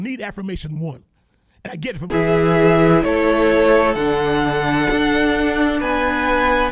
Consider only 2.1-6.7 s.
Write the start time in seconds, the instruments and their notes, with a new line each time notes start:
2.10 cello E3, viola E4, violin G#4 E5
3.03 cello A3, violin A4 C#5
3.94 cello D3, viola D4, violin F#5
4.90 cello D4
5.80 cello B3, violin B4 G#5